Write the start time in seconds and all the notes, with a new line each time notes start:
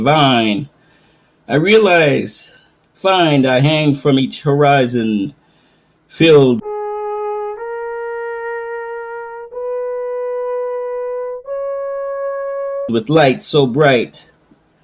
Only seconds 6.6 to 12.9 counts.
6.61 G#4
7.57 A#4
9.51 B4
11.44 C#5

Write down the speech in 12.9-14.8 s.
with light so bright.